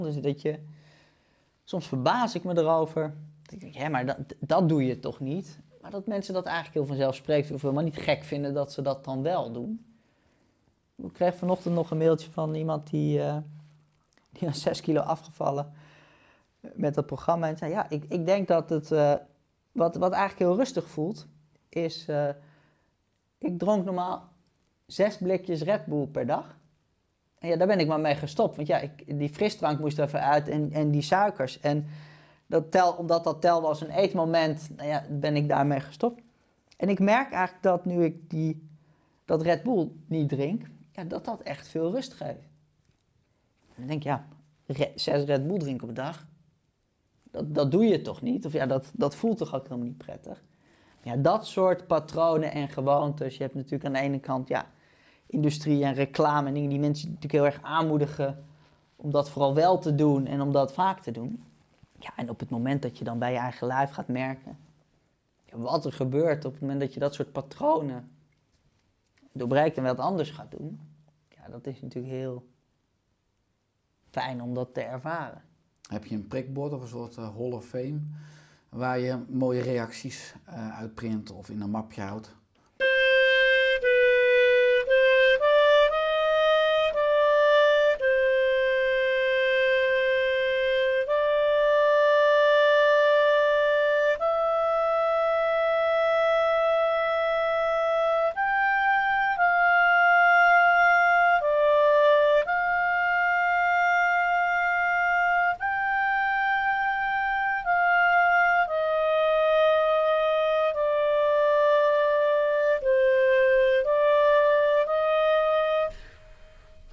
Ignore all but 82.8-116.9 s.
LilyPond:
\new Staff \with { instrumentName = "clarinet" } { \time 4/4 \tempo 4 = 58 c''4 b'4 c''8 d''8 dis''4 | d''4 c''2. | d''2. e''4~ | e''2. g''4 |
f''2 d''4 f''4~ | f''2 g''2 | f''4 dis''2 d''4~ | d''4 c''4 d''4 dis''4 | }